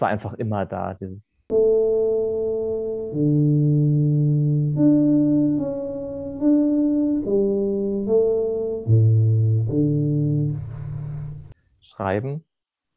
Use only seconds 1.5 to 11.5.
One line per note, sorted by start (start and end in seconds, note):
1.50 3.12 A3
3.12 4.76 D3
4.76 5.57 D4
5.57 6.39 C#4
6.39 7.22 D4
7.25 8.06 G3
8.06 8.86 A3
8.86 9.68 A2
9.69 10.51 D3